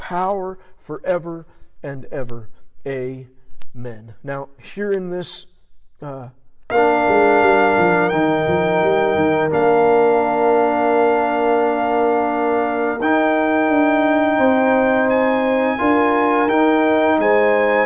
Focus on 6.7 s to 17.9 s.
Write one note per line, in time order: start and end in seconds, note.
6.70 7.05 A#3
6.70 8.11 D4
6.70 14.37 A#4
6.70 8.09 F5
7.07 7.41 G#3
7.41 7.76 G3
7.78 8.12 F3
8.09 8.46 D#3
8.09 9.50 D#4
8.09 9.48 G5
8.47 8.82 F3
8.82 9.15 G3
9.15 9.50 D#3
9.50 13.00 A#3
9.50 12.98 D4
9.50 13.01 F5
13.00 13.69 D#4
13.00 15.78 D#4
13.00 15.09 G5
13.69 14.38 D4
14.37 15.77 C4
14.37 15.76 C5
15.09 16.49 G#5
15.78 16.47 D4
15.78 16.47 F4
15.78 17.18 A#4
16.47 17.17 D#4
16.47 17.85 D#4
16.47 17.18 G5
17.18 17.85 G#3
17.18 17.85 C5
17.18 17.85 G#5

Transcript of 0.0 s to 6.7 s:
power forever and ever. Amen. Now, here in this uh,